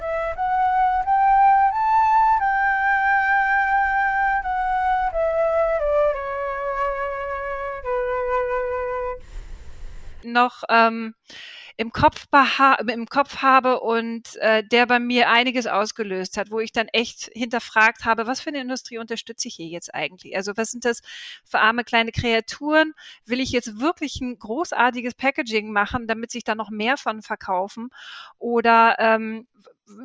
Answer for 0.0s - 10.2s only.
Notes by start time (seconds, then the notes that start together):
0.00 E5
0.35 F#5
1.04 G5
1.71 A5
2.39 G5
4.42 F#5
5.12 E5
5.79 D5
6.14 C#5
7.83 B4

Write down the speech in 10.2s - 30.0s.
noch ähm, im Kopf, im Kopf habe und äh, der bei mir einiges ausgelöst hat, wo ich dann echt hinterfragt habe, was für eine Industrie unterstütze ich hier jetzt eigentlich? Also was sind das für arme kleine Kreaturen? Will ich jetzt wirklich ein großartiges Packaging machen, damit sich da noch mehr von verkaufen? Oder ähm,